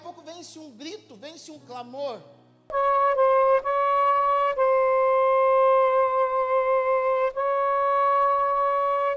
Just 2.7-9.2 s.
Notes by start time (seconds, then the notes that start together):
2.70 C#5
3.14 C5
3.62 C#5
4.55 C5
7.33 C#5